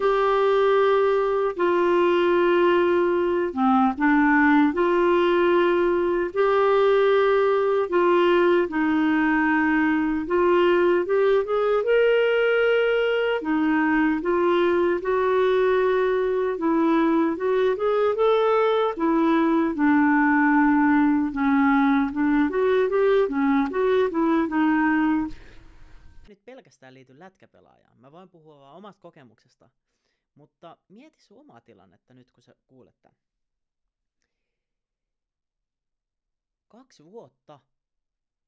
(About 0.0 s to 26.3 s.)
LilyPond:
\new Staff \with { instrumentName = "clarinet" } { \time 4/4 \tempo 4 = 76 g'2 f'2~ | f'8 c'8 d'4 f'2 | g'2 f'4 dis'4~ | dis'4 f'4 g'8 gis'8 ais'4~ |
ais'4 dis'4 f'4 fis'4~ | fis'4 e'4 fis'8 gis'8 a'4 | e'4 d'2 cis'4 | d'8 fis'8 g'8 cis'8 fis'8 e'8 dis'4 | }